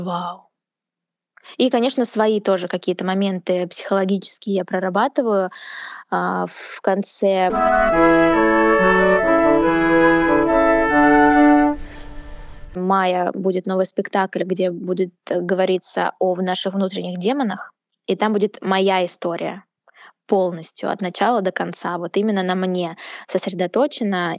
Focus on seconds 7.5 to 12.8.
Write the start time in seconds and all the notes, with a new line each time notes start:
7.50 G#3 B3 E4 E5
7.70 F#4
7.91 E3 E4 G#4
8.31 A3 A4 C#5
8.78 F#3 F#4
8.98 D5
9.17 C#3 E4 E5
9.42 D3
9.60 E3 G#4 B4
10.26 D3
10.44 C#3 A4 E5
10.88 D3 D4 F#5
11.33 D4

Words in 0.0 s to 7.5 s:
вау. И, конечно, свои тоже какие-то моменты психологические я прорабатываю. А, в конце